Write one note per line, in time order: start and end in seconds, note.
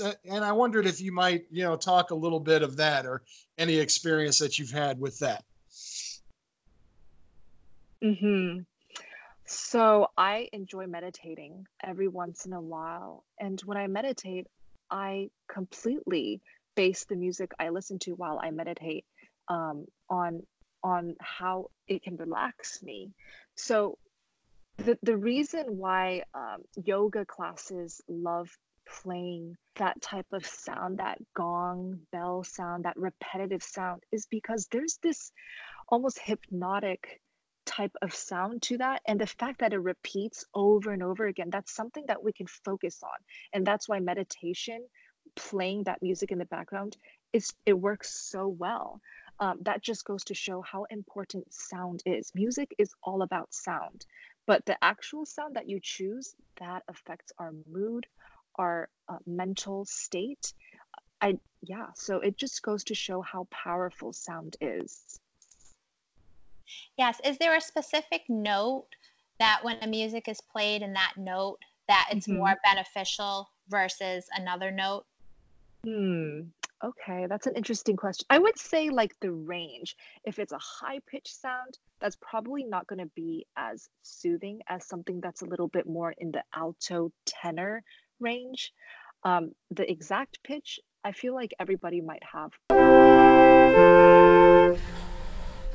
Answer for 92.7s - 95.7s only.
92.70 93.74 E4
92.70 93.70 G4
92.70 94.73 C5
92.77 93.75 C3
93.72 94.75 F3
93.72 94.74 F4
93.72 94.72 A4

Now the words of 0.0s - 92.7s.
And I wondered if you might, you know, talk a little bit of that or any experience that you've had with that. Hmm. So I enjoy meditating every once in a while, and when I meditate, I completely base the music I listen to while I meditate um, on on how it can relax me. So the the reason why um, yoga classes love playing that type of sound, that gong bell sound, that repetitive sound, is because there's this almost hypnotic type of sound to that. And the fact that it repeats over and over again that's something that we can focus on. And that's why meditation playing that music in the background is it works so well um, that just goes to show how important sound is. Music is all about sound, but the actual sound that you choose that affects our mood, our uh, mental state. I yeah, so it just goes to show how powerful sound is. Yes. Is there a specific note that when a music is played in that note that it's mm-hmm. more beneficial versus another note? Hmm. Okay, that's an interesting question. I would say like the range. If it's a high pitched sound, that's probably not going to be as soothing as something that's a little bit more in the alto tenor range. Um, the exact pitch, I feel like everybody might have